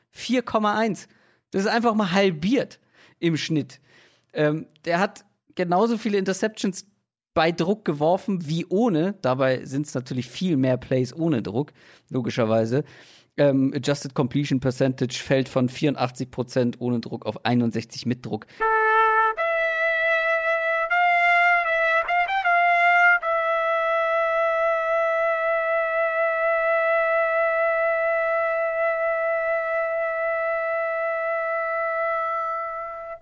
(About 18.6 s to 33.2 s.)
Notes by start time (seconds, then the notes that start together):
18.60 A4
19.37 E5
20.89 F5
21.65 E5
22.07 F5
22.27 G5
22.44 F5
23.21 E5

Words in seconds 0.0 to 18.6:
4,1. Das ist einfach mal halbiert im Schnitt. Ähm, der hat genauso viele Interceptions bei Druck geworfen wie ohne. Dabei sind es natürlich viel mehr Plays ohne Druck, logischerweise. Ähm, Adjusted Completion Percentage fällt von 84% ohne Druck auf 61 mit Druck.